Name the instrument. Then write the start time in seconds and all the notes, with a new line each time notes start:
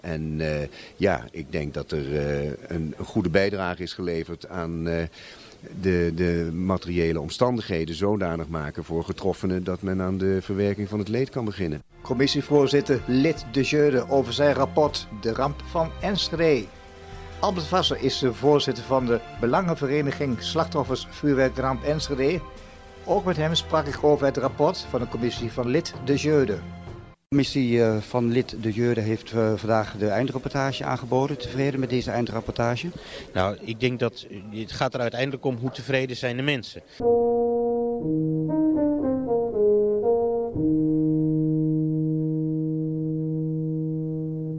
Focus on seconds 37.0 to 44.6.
tuba
37.00 A#3
38.00 D#3
38.48 D#4
38.75 D4
39.02 C4
39.27 A#3
39.53 G#3
40.02 A#3
40.55 D#3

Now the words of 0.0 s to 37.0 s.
En ja, ik denk dat er een, een, goede bijdrage is geleverd aan de, de materiële omstandigheden zodanig maken voor getroffenen dat men aan de verwerking van het leed kan beginnen. Commissievoorzitter Lid de Jeurde over zijn rapport De Ramp van Enschede. Albert Vasser is de voorzitter van de Belangenvereniging Slachtoffers Vuurwerkramp Enschede. Ook met hem sprak ik over het rapport van de commissie van Lid de Jeude. De commissie eh, van lid De Jeurde heeft eh, vandaag de eindrapportage aangeboden. Tevreden met deze eindrapportage? Nou, ik denk dat het gaat er uiteindelijk om hoe tevreden zijn de mensen.